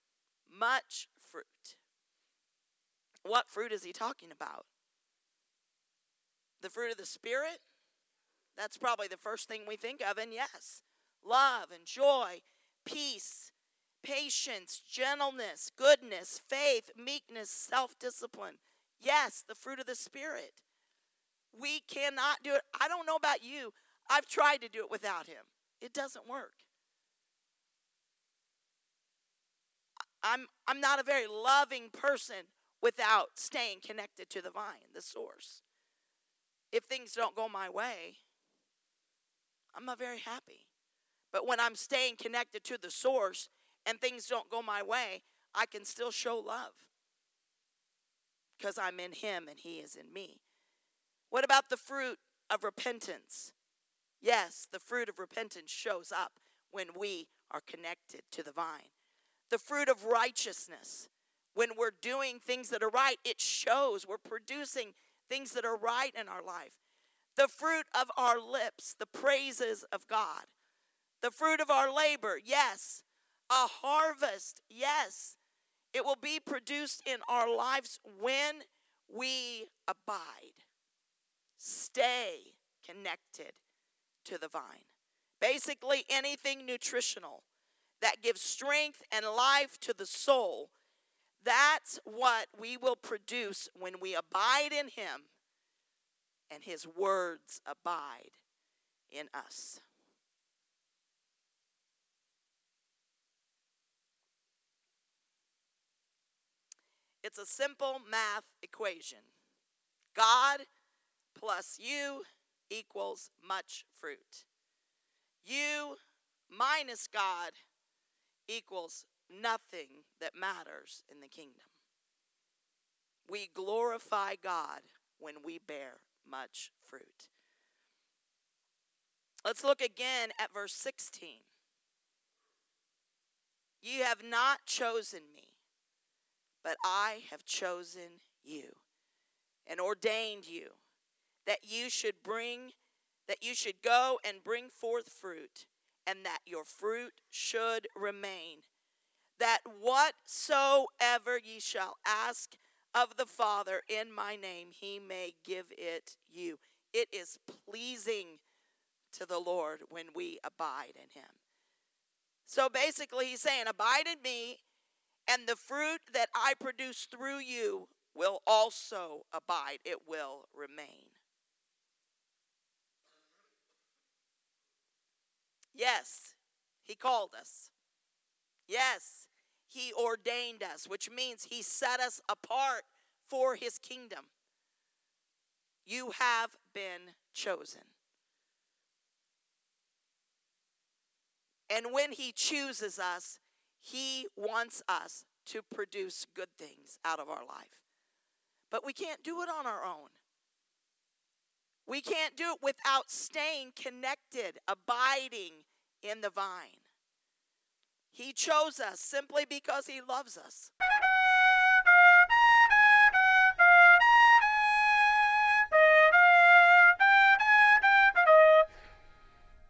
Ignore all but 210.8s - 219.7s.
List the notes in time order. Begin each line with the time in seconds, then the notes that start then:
210.80 F#5
210.89 G#5
211.01 F#5
211.85 F5
212.29 A#5
212.69 G#5
213.12 F#5
213.58 F5
213.99 A#5
214.40 G#5
215.71 D#5
216.12 F5
216.99 G5
217.38 G#5
217.82 G5
218.15 F5
218.25 D#5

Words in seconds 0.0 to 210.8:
Much. What fruit is he talking about? The fruit of the Spirit? That's probably the first thing we think of, and yes, love and joy, peace, patience, gentleness, goodness, faith, meekness, self discipline. Yes, the fruit of the Spirit. We cannot do it. I don't know about you. I've tried to do it without Him, it doesn't work. I'm, I'm not a very loving person without staying connected to the vine, the source. If things don't go my way, I'm not very happy. But when I'm staying connected to the source and things don't go my way, I can still show love because I'm in Him and He is in me. What about the fruit of repentance? Yes, the fruit of repentance shows up when we are connected to the vine. The fruit of righteousness, when we're doing things that are right, it shows we're producing things that are right in our life. The fruit of our lips, the praises of God. The fruit of our labor, yes. A harvest, yes. It will be produced in our lives when we abide. Stay connected to the vine. Basically, anything nutritional that gives strength and life to the soul, that's what we will produce when we abide in Him and His words abide in us. It's a simple math equation. God plus you equals much fruit. You minus God equals nothing that matters in the kingdom. We glorify God when we bear much fruit. Let's look again at verse 16. You have not chosen me, but I have chosen you and ordained you that you should bring that you should go and bring forth fruit and that your fruit should remain that whatsoever ye shall ask of the father in my name he may give it you. It is pleasing to the lord when we abide in him. So basically he's saying abide in me and the fruit that i produce through you will also abide. It will remain. Yes, He called us. Yes, He ordained us, which means He set us apart for His kingdom. You have been chosen. And when He chooses us, He wants us to produce good things out of our life. But we can't do it on our own. We can't do it without staying connected, abiding in the vine. He chose us simply because He loves us.